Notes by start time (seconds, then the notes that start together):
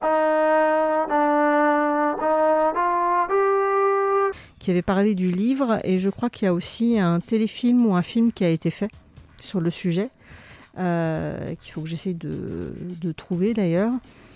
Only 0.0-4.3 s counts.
0.02 D#4
1.08 D4
2.20 D#4
2.75 F4
3.29 G4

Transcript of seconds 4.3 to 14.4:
qui avait parlé du livre. Et je crois qu'il y a aussi un téléfilm ou un film qui a été fait sur le sujet qu'il faut que j'essaye de, trouver d'ailleurs.